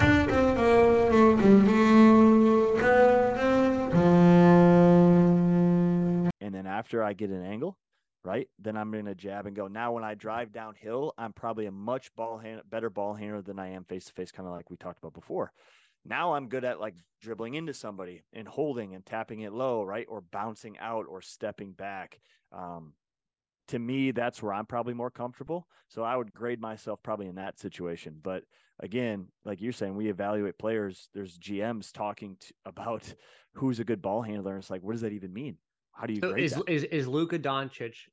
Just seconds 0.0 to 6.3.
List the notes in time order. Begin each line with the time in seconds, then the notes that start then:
0.00 D4
0.29 C4
0.56 A#3
1.11 A3
1.40 G3
1.66 A3
2.81 B3
3.36 C4
3.93 F3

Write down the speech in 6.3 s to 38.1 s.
And then after I get an angle, right, then I'm going to jab and go. Now, when I drive downhill, I'm probably a much ball hand, better ball handler than I am face to face, kind of like we talked about before. Now I'm good at like dribbling into somebody and holding and tapping it low, right? Or bouncing out or stepping back. Um, to me, that's where I'm probably more comfortable. So I would grade myself probably in that situation. But again, like you're saying, we evaluate players. There's GMs talking to, about who's a good ball handler. It's like, what does that even mean? How do you So grade is, that? is is Luka Doncic